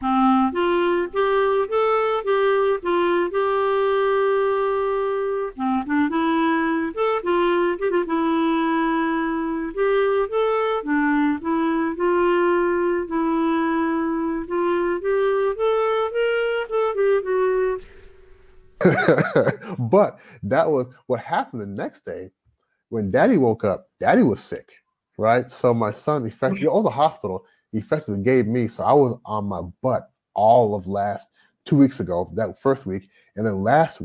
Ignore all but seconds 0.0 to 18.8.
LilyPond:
\new Staff \with { instrumentName = "clarinet" } { \time 4/4 \tempo 4 = 108 c'4 f'4 g'4 a'4 | g'4 f'4 g'2~ | g'2 c'8 d'8 e'4~ | e'8 a'8 f'4 g'16 f'16 e'4.~ |
e'4. g'4 a'4 d'8~ | d'8 e'4 f'2 e'8~ | e'2 f'4 g'4 | a'4 ais'4 a'8 g'8 fis'4 | }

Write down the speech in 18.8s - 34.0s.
but that was what happened the next day when daddy woke up, daddy was sick, right? So my son effectively, all the hospital effectively gave me, so I was on my butt all of last two weeks ago, that first week. And then last,